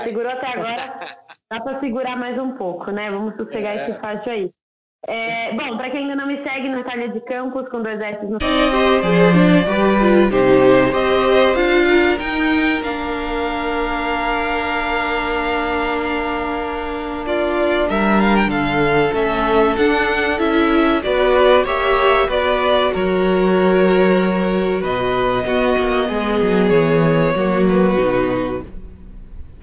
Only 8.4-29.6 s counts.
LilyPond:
<<
  \new Staff \with { instrumentName = "violin" } { \time 4/4 \tempo 4 = 95 dis''4 d''2 c''4 | dis''4 f''4 g''4 f''4~ | f''1~ | f''2 d''4 e''8 f''16 g''16 |
f''4 e''4 fis''4 e''4 | d''4 e''4 d''4 cis''4~ | cis''2 dis''2~ | dis''4 cis''4. b'4. | }
  \new Staff \with { instrumentName = "violin" } { \time 4/4 d''8 c''4. b'4 g'4 | c''4. ais'2~ ais'8~ | ais'1~ | ais'2 f'4 ais'4 |
a'1 | b'4 cis''4 b'4 ais'4~ | ais'2 b'4 fis'4 | gis'2 fis'2 | }
  \new Staff \with { instrumentName = "viola" } { \time 4/4 dis'8 g'8 gis'8 d'8 g'8 f'8 dis'4 | g'4 f'4 dis'4 d'4~ | d'1~ | d'1~ |
d'4 cis'4 d'4 e'4 | fis'4 g'4 fis'2~ | fis'2. b4~ | b2 ais4 dis'4 | }
  \new Staff \with { instrumentName = "cello" } { \time 4/4 c'4 f4 g4 c4 | c'4 d'4 dis'4 ais4~ | ais1~ | ais2. g4 |
d4 a4 d'4 cis'4 | b4 ais4 b4 fis4~ | fis2 b,4 b8 ais8 | gis8 fis8 e4 fis4 b,4 | }
>>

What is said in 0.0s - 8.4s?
né? Segurou até agora, dá para segurar mais um pouco, né? Vamos sossegar é. esse fácil aí. É, bom, para quem ainda não me segue, Natália de Campos, com dois S no